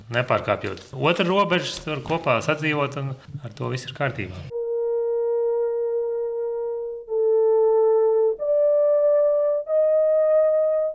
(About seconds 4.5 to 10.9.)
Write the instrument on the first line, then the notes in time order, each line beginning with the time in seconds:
horn
4.50 A#4
7.07 A4
8.39 D5
9.66 D#5